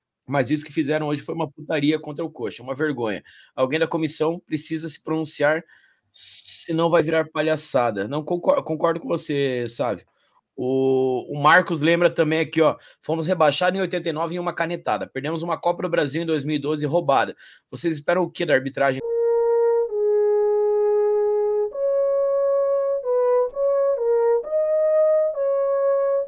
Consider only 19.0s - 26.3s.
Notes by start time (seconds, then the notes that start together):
19.00 A#4
19.88 G#4
21.71 C#5
23.03 B4
23.52 C#5
23.97 A#4
24.43 D#5
25.34 C#5